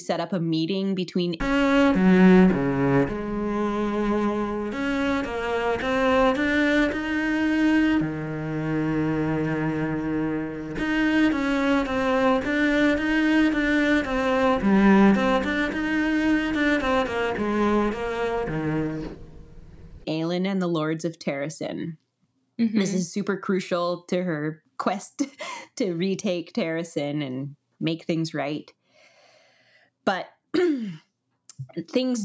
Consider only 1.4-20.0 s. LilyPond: \new Staff \with { instrumentName = "cello" } { \time 4/4 \tempo 4 = 109 cis'4 fis4 cis4 gis4~ | gis2 cis'4 ais4 | c'4 d'4 dis'2 | dis1~ |
dis4 dis'4 cis'4 c'4 | d'4 dis'4 d'4 c'4 | g4 c'8 d'8 dis'4. d'8 | c'8 ais8 gis4 ais4 dis4 | }